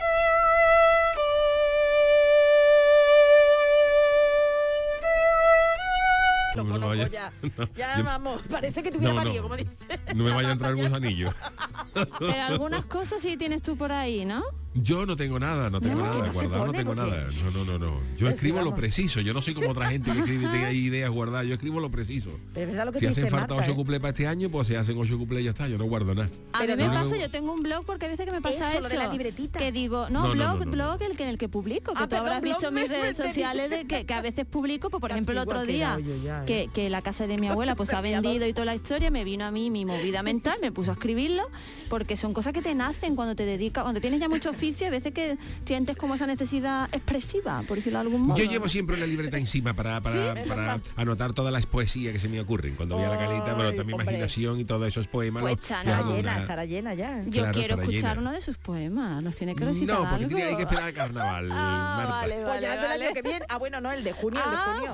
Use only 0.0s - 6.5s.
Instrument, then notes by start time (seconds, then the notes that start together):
violin
0.00 E5
1.16 D5
5.02 E5
5.77 F#5